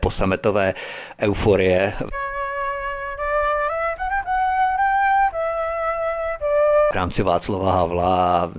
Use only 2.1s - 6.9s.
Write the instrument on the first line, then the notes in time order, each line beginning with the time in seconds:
flute
2.11 C#5
3.17 D5
3.68 E5
3.97 F#5
4.09 G5
4.25 F#5
4.77 G5
5.32 E5
6.40 D5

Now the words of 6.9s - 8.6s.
rámci Václava Havla